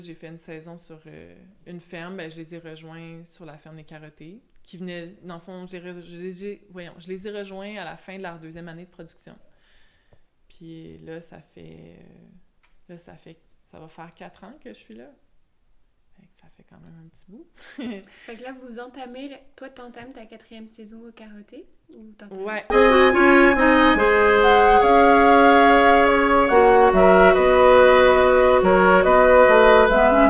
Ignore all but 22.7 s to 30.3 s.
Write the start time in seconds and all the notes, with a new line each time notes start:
22.70 C4 G#4 D#5 G#5
22.89 F#4
23.11 C#4 F4 C#5
23.54 C4 D#4 D#5
23.95 G#3 G#4 C5
24.41 F#5
24.80 C#4 C#5 F5
26.06 C#5
26.48 A#3 F#4 F#5
26.92 F#3 A#4 E5
27.33 B3 B4 D#5
28.62 F#3 A#4 C#5
29.03 B3 B4 D#5
29.48 A3
29.89 G#3 B3 E5
30.11 C#4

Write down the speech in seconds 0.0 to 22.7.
j'ai fait une saison sur euh, une ferme. Ben, je les ai rejoints sur la ferme des Carottés, qui venait, dans le fond, je les, voyons, je les ai rejoints à la fin de leur deuxième année de production. Puis là, ça fait, euh, là, ça fait, ça va faire quatre ans que je suis là. ça fait quand même un petit bout. fait que là, vous entamez, toi, tu entames ta quatrième saison au Carotté? Ou ouais,